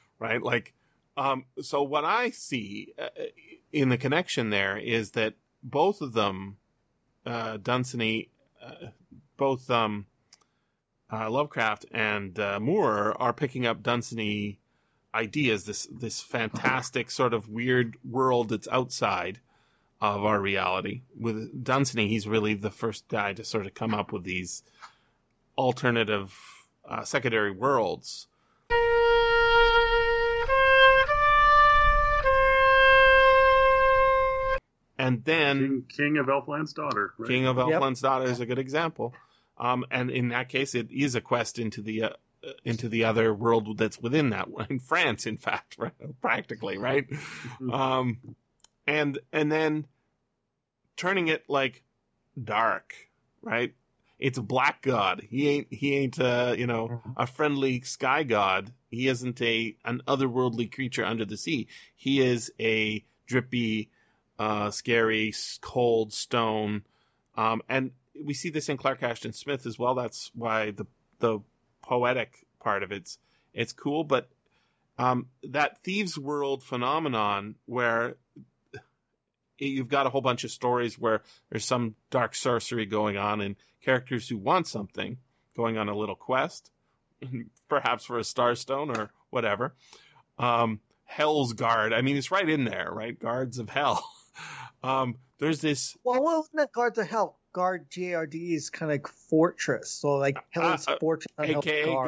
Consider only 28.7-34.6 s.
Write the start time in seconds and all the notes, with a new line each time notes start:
28.70 A#4
30.48 C5
31.07 D5
32.23 C5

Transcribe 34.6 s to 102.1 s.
And then King, King of Elfland's daughter. Right? King of Yep. Elfland's daughter is a good example. Um, and in that case, it is a quest into the uh, uh, into the other world that's within that one in France, in fact, right? practically, right? um, and and then turning it like dark, right? It's a black god. He ain't he ain't uh, you know a friendly sky god. He isn't a an otherworldly creature under the sea. He is a drippy, uh, scary, cold stone. Um, and we see this in Clark Ashton Smith as well. That's why the the poetic part of it's it's cool, but um, that thieves world phenomenon where you've got a whole bunch of stories where there's some dark sorcery going on and characters who want something going on a little quest, perhaps for a starstone or whatever. Um, Hellsgarde. I mean, it's right in there, right? Guards of Hell. um, there's this Well, wasn't that Guards of Hell? Guard GRD is kind of fortress, so like Hell's Uh, uh, fortress, aka Guard.